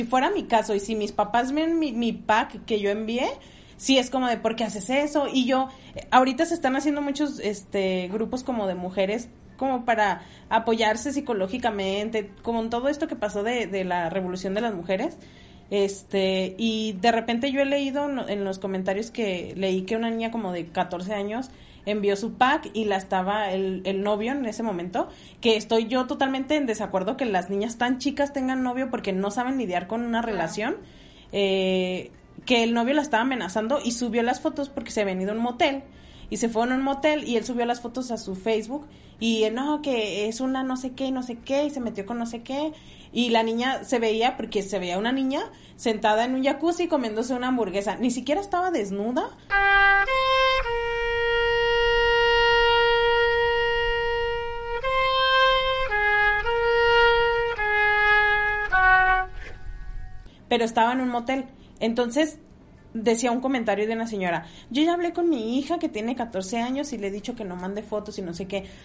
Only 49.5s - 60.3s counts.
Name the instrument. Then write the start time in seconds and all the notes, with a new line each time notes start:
oboe
49.50 G4
50.07 C5
50.63 A#4
54.82 C5
55.89 G#4
56.44 A#4
57.57 G#4
58.71 F#4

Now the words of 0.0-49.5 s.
fuera mi caso y si mis papás ven mi, mi pack que yo envié, sí es como de, ¿por qué haces eso? Y yo, eh, ahorita se están haciendo muchos este grupos como de mujeres como para apoyarse psicológicamente, como en todo esto que pasó de, de la revolución de las mujeres. Este, y de repente yo he leído en los comentarios que leí que una niña como de 14 años envió su pack y la estaba el, el novio en ese momento, que estoy yo totalmente en desacuerdo que las niñas tan chicas tengan novio porque no saben lidiar con una relación. Eh, que el novio la estaba amenazando y subió las fotos porque se había ido a un motel y se fue a un motel y él subió las fotos a su Facebook y él, no, que es una no sé qué y no sé qué y se metió con no sé qué y la niña se veía, porque se veía una niña sentada en un jacuzzi comiéndose una hamburguesa, ni siquiera estaba desnuda,